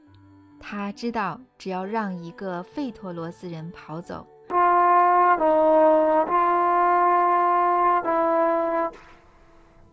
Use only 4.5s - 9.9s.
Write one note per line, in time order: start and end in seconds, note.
4.50 5.38 F4
5.38 6.26 D#4
6.27 8.04 F4
8.04 8.92 E4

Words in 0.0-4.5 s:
他知道，只要让一个费托罗斯人跑走，